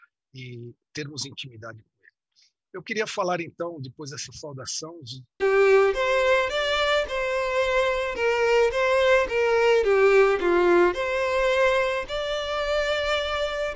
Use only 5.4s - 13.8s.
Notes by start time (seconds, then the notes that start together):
5.40 G4
5.94 C5
6.49 D5
7.08 C5
8.15 A#4
8.71 C5
9.28 A#4
9.83 G4
10.40 F4
10.94 C5
12.08 D5